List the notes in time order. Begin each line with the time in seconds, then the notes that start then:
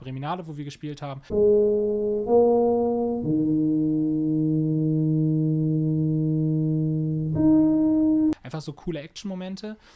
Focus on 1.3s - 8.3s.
1.30 G#3
2.26 A#3
3.23 D#3
7.34 D#4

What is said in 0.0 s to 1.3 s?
der Breminale, wo wir gespielt haben.